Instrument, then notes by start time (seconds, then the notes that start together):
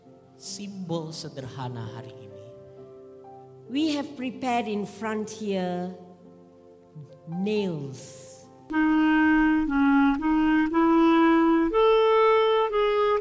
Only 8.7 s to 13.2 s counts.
clarinet
8.70 D#4
9.66 C#4
10.18 D#4
10.70 E4
11.70 A4
12.70 G#4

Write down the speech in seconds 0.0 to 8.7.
simbol sederhana hari ini. we have prepared in front here nails.